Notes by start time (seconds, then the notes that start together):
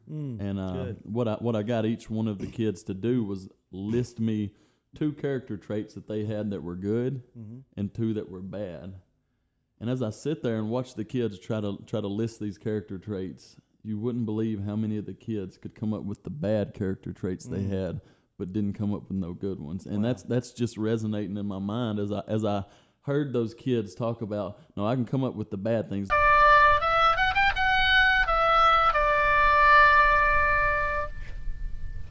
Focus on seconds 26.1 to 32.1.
26.10 D5
26.80 E5
27.16 F#5
27.34 G5
27.55 F#5
28.27 E5
28.93 D5